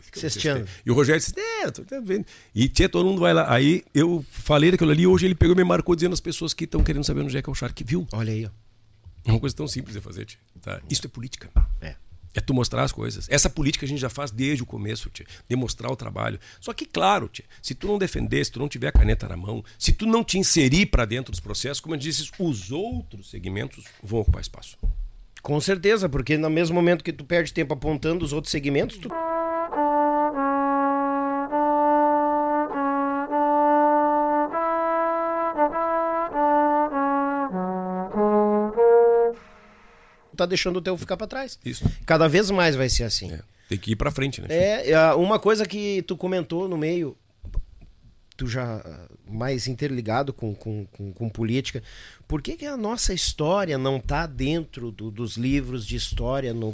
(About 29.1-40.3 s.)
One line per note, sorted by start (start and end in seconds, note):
29.10 29.70 E4
29.74 30.32 D4
30.32 31.49 C#4
31.49 32.69 D4
32.73 33.29 C#4
33.29 34.49 D4
34.52 35.55 E4
35.55 35.70 D4
35.71 36.31 E4
36.32 36.90 D4
36.90 37.50 C#4
37.50 38.10 F#3
38.14 38.73 G#3
38.73 39.33 A#3